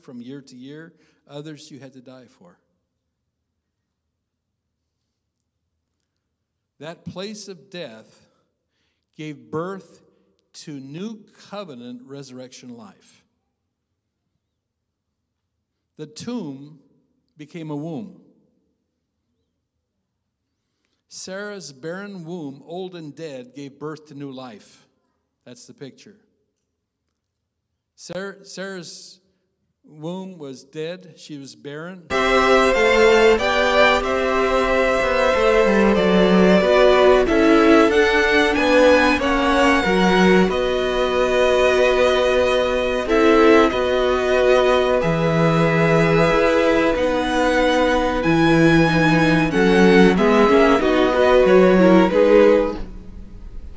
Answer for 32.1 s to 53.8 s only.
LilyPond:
<<
  \new Staff \with { instrumentName = "violin" } { \time 4/4 \tempo 4 = 93 e''4 f''4 g''4 e''4~ | e''2 d''2 | e''4 fis''4 gis''4 fis''4~ | fis''4 dis''2.~ |
dis''4 e''4 dis''2 | e''2. fis''4~ | fis''4 gis''2 fis''4 | e''4 dis''4 cis''4 b'4 | }
  \new Staff \with { instrumentName = "violin" } { \time 4/4 c''2 d''4 c''4~ | c''2. b'4 | a'2 b'4 cis''4 | ais'4 b'2.~ |
b'4 a'4 b'2~ | b'1~ | b'2. a'4 | gis'4 fis'8 b'4 ais'8 gis'4 | }
  \new Staff \with { instrumentName = "viola" } { \time 4/4 g'4 a'4 g'2~ | g'4 a'2 fis'4 | e'4 d'2 cis'4 | fis'1~ |
fis'4 e'4 fis'2 | gis'2. dis'4~ | dis'4 e'4 dis'4 cis'4 | b8 cis'8 dis'8 fis'4 e'8 dis'4 | }
  \new Staff \with { instrumentName = "cello" } { \time 4/4 c'4 a4 b4 c'4~ | c'8 b8 a8 g8 fis4 b4 | cis'4 d'4 b4 ais4 | fis4 b2.~ |
b4 c'4 b2 | e2 e'4 b4~ | b4 e2 fis4 | gis8 ais8 b4 fis4 gis4 | }
>>